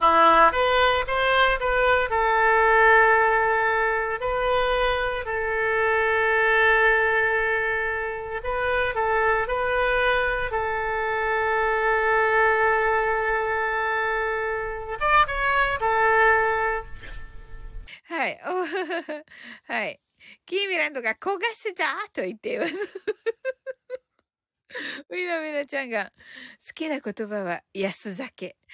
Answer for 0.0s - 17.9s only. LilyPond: \new Staff \with { instrumentName = "oboe" } { \time 4/4 \tempo 4 = 114 e'4 b'4 c''4 b'4 | a'1 | b'2 a'2~ | a'1 |
b'4 a'4 b'2 | a'1~ | a'1~ | a'8 d''8 cis''4 a'2 | }